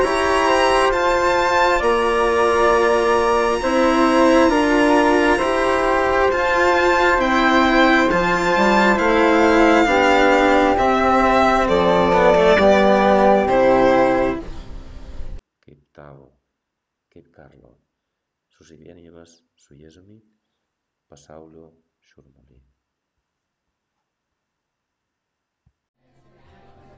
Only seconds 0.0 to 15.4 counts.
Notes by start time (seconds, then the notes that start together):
0.00 E4 G4 C#5 A#5
0.47 C5
0.88 F4 A5
1.79 A#3 D5 A#5
3.62 C4 E4 C5
4.47 D4 F4 A#4
5.37 E4 G4 C5
6.31 F4 A5
7.17 C4 E4 G5
8.10 F3 F4 A5
8.56 G3
8.96 A3 E4 F5
9.85 B3 D4 G4
10.77 C4 E5
11.68 F3 A4 D5
12.12 B3
12.35 A3
12.56 G3 B3 G4
13.47 C3 E4 C5